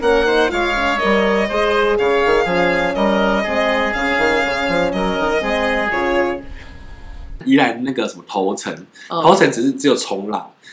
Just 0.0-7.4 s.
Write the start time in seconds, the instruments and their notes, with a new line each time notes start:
0.00 bassoon A#3, horn C#4, oboe A#4, violin F#5
0.25 horn D#4, oboe C5
0.48 bassoon G#3, horn F4, oboe C#5, violin F5
0.74 horn C#4
0.98 bassoon G3, horn A#4, violin D#5
1.48 bassoon G#3, horn G#4, oboe C5
1.98 bassoon C#3, oboe C#5, violin F5
2.25 bassoon D#3
2.44 bassoon F3, horn C#4, oboe G#4
2.95 bassoon G3, oboe A#4, violin D#5
3.42 bassoon G#3, horn C4, oboe G#4
3.93 bassoon C#3, horn C#4, violin F5
4.18 bassoon D#3
4.45 bassoon C#3
4.68 bassoon F3
4.92 bassoon F#3, oboe A#4, violin D#5
5.19 bassoon D#3
5.38 bassoon G#3, horn C4, oboe G#4
5.91 bassoon C#3, horn F4, violin C#5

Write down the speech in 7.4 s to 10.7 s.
依然那个什么头城，头城只是只有冲浪。